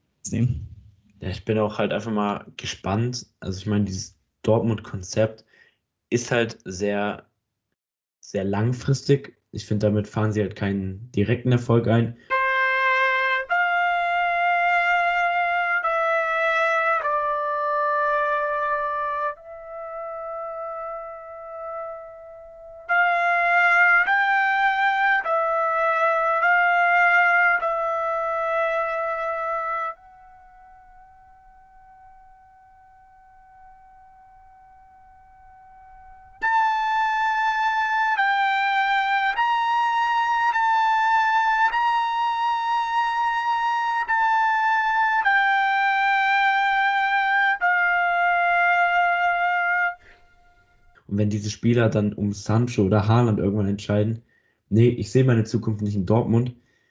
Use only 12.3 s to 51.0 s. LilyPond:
\new Staff \with { instrumentName = "trumpet" } { \time 4/4 \tempo 4 = 51 c''4 f''2 e''4 | d''2 e''2~ | e''4 f''4 g''4 e''4 | f''4 e''2 fis''4~ |
fis''1~ | fis''8 a''4. g''4 ais''4 | a''4 ais''2 a''4 | g''2 f''2 | }